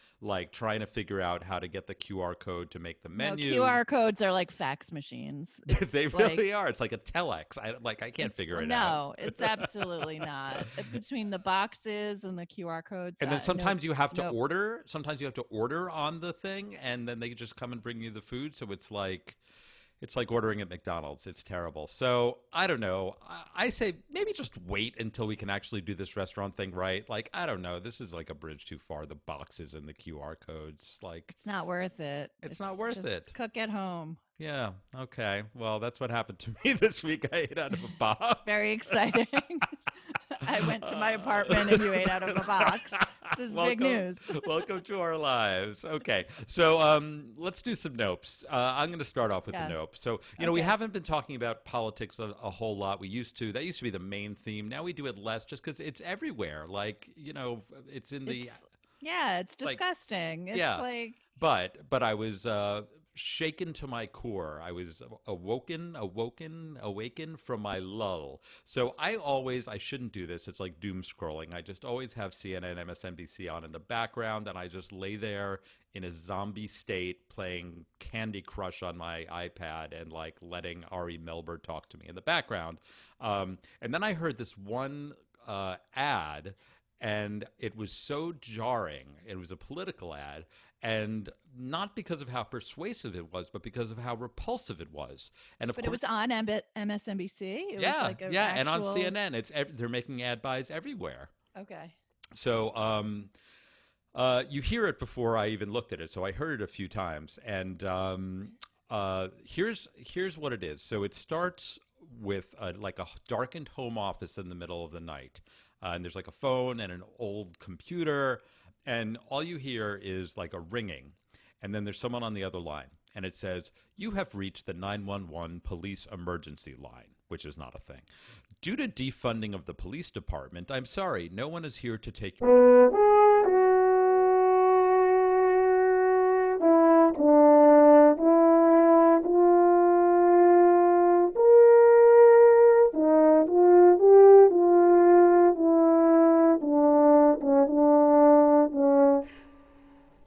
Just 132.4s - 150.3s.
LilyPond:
\new Staff \with { instrumentName = "horn" } { \time 4/4 \tempo 4 = 114 b4 gis'4 fis'2~ | fis'1 | e'4 d'2 e'4~ | e'4 f'2.~ |
f'4 ais'2. | dis'4 f'4 g'4 f'4~ | f'4 e'2 d'4~ | d'8 cis'8 d'2 cis'4 | }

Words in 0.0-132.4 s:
like trying to figure out how to get the QR code to make the No, menu. QR codes are like fax machines. They like- really are. It's like a telex. I like. I can't figure it no, out. No, it's absolutely not. Between the boxes and the QR codes. And uh, then no- sometimes you have to nope. order. Sometimes you have to order on the thing, and then they just come and bring you the food. So it's like, it's like ordering at McDonald's. It's terrible. So I don't know. I, say maybe just wait until we can actually do this restaurant thing right. Like I don't know. This is like a bridge too far. The boxes and the QR codes. Like It's not worth it. It's not worth just it. Cook at home. yeah, okay. Well, that's what happened to me this week. I ate out of a box. Very exciting. I went to my apartment and you ate out of a box. This is big news. welcome to our lives. Okay, so um, let's do some nopes. Uh, I'm going to start off with Yeah. the nope. So you know we haven't been talking about politics a, a whole lot. We used to. That used to be the main theme. Now we do it less, just because it's everywhere. Like you know, it's in the. It's- Yeah, it's Like- disgusting. it's yeah. like But but I was uh, shaken to my core. I was awoken, awoken, awakened from my lull. So I always I shouldn't do this. It's like doom scrolling. I just always have CNN, MSNBC on in the background, and I just lay there in a zombie state playing Candy Crush on my iPad and like letting Ari Melber talk to me in the background. Um, and then I heard this one uh, ad and it was so jarring. It was a political ad, and not because of how persuasive it was, but because of how repulsive it was. And of but it was on M- MSNBC. It was yeah, like yeah, and on CNN, it's ev- they're making ad buys everywhere. Okay. So um, uh, you hear it before I even looked at it. So I heard it a few times, and um, uh, here's here's what it is. So it starts with a, like a darkened home office in the middle of the night, uh, and there's like a phone and an old computer, and all you hear is like a ringing, and then there's someone on the other line, and it says, "You have reached the 911 police emergency line." Which is not a thing. Due to defunding of the police department, I'm sorry, no one is here to take